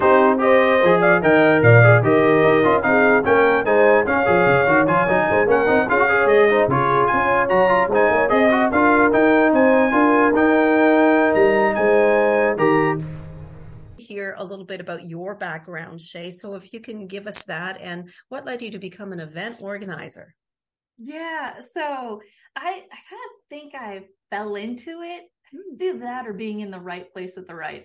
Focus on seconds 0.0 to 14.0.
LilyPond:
<<
  \new Staff \with { instrumentName = "trumpet" } { \time 4/4 \tempo 4 = 148 c''4 dis''4. f''8 g''4 | f''4 dis''2 f''4 | g''4 gis''4 f''2 | gis''4. fis''4 f''4 dis''8~ |
dis''8 cis''4 gis''4 ais''4 gis''8~ | gis''8 dis''4 f''4 g''4 gis''8~ | gis''4. g''2~ g''8 | ais''4 gis''2 ais''4 | }
  \new Staff \with { instrumentName = "horn" } { \time 4/4 g'4 c''4. d''8 dis''4 | d''4 ais'2 gis'4 | ais'4 c''4 cis''2~ | cis''4 c''8 ais'4 gis'8 cis''4 |
c''8 gis'4 cis''2 c''8 | cis''8 dis''4 ais'2 c''8~ | c''8 ais'2.~ ais'8~ | ais'4 c''2 ais'4 | }
  \new Staff \with { instrumentName = "trombone" } { \time 4/4 dis'4 g'4 gis'4 ais'4~ | ais'8 gis'8 g'4. f'8 dis'4 | cis'4 dis'4 cis'8 gis'4 fis'8 | f'8 dis'4 cis'8 dis'8 f'16 fis'16 gis'4 |
dis'8 f'2 fis'8 f'8 dis'8~ | dis'8 gis'8 fis'8 f'4 dis'4.~ | dis'8 f'4 dis'2~ dis'8~ | dis'2. g'4 | }
  \new Staff \with { instrumentName = "tuba" } { \time 4/4 c'2 f4 dis4 | ais,4 dis4 dis'8 cis'8 c'4 | ais4 gis4 cis'8 f8 cis8 dis8 | f8 fis8 gis8 ais8 c'8 cis'4 gis8~ |
gis8 cis4 cis'4 fis4 gis8 | ais8 c'4 d'4 dis'4 c'8~ | c'8 d'4 dis'2~ dis'8 | g4 gis2 dis4 | }
>>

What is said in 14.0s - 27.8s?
hear a little bit about your background, Shay. So if you can give us that and what led you to become an event organizer. Yeah. So I, I kind of think I fell into it. It's either that or being in the right place at the right